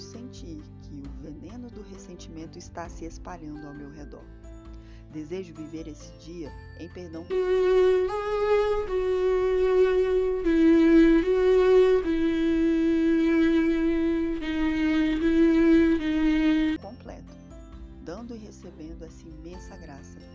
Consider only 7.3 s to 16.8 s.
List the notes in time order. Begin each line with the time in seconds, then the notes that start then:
7.30 F#4
8.08 G#4
8.87 F#4
10.44 E4
11.23 F#4
12.04 E4
14.41 D#4
15.20 E4
15.99 D#4